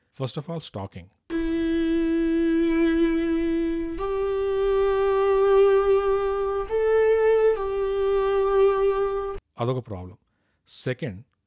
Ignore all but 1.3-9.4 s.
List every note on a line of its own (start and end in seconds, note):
1.30 3.98 E4
3.98 6.66 G4
6.69 7.56 A4
7.56 9.35 G4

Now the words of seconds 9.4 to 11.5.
అదొక ప్రాబ్లం సెకండ్